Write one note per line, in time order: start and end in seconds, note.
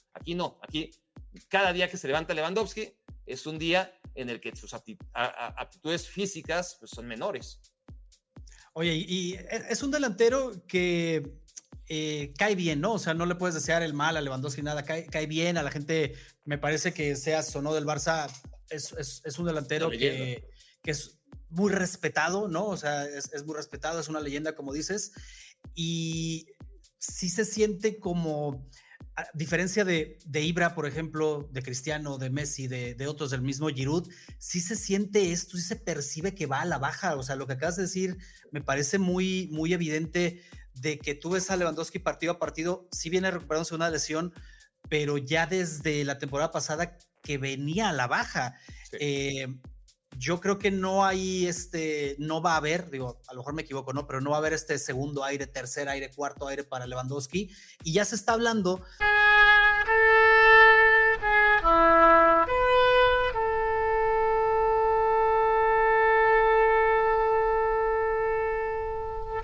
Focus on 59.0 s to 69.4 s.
59.00 59.85 G#4
59.87 61.17 A4
61.21 61.61 G#4
61.61 62.47 E4
62.47 63.33 B4
63.33 69.42 A4